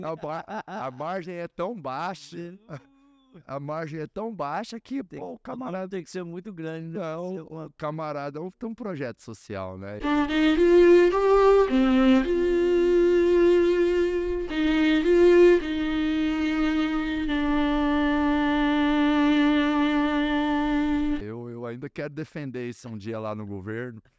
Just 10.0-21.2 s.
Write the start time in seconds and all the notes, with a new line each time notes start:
10.02 D4
10.28 D#4
10.56 F4
11.11 G4
11.68 C4
12.24 F4
14.49 D#4
15.04 F4
15.61 D#4
17.27 D4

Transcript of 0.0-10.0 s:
A, mar- a margem é tão baixa, a margem é tão baixa que, Tem, pô, o camarada tem que ser muito grande. né? Não, o camarada um- tem um projeto social, né?